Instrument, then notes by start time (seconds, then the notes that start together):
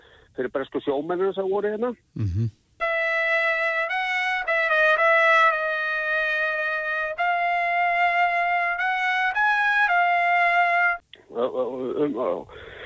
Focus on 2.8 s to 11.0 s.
trumpet
2.80 E5
3.89 F#5
4.46 E5
4.69 D#5
4.97 E5
5.51 D#5
7.17 F5
8.78 F#5
9.34 G#5
9.88 F5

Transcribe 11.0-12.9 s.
Og, og, um, og,